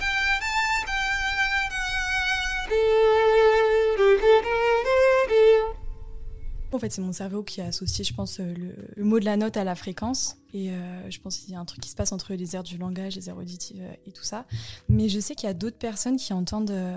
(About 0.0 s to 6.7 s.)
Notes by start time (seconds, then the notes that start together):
0.00 G5
0.40 A5
0.86 G5
1.70 F#5
2.69 A4
3.96 G4
4.21 A4
4.43 A#4
4.84 C5
5.28 A4